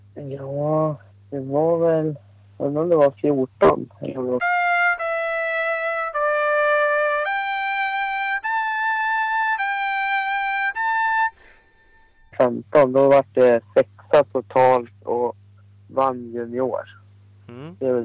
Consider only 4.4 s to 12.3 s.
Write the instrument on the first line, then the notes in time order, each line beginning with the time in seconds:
trumpet
4.40 F5
4.98 E5
6.13 D5
7.25 G5
8.43 A5
9.58 G5
10.74 A5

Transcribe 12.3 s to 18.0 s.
15. Då var det sexa totalt och vann junior. Mm. Det är väl